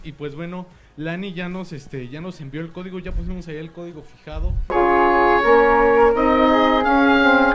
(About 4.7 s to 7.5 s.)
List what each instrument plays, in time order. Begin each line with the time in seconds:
4.70 bassoon C#3, saxophone F4, flute G#4, oboe C#5
5.42 bassoon A#3, saxophone C#4, flute A#4
6.14 bassoon C4, saxophone D#4, oboe D#5
6.51 flute G#4
6.81 saxophone C#4, bassoon C#4, oboe F5
7.21 saxophone C4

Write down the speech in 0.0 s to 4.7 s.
Y pues bueno, Lani ya nos, este, ya nos envió el código, ya pusimos ahí el código fijado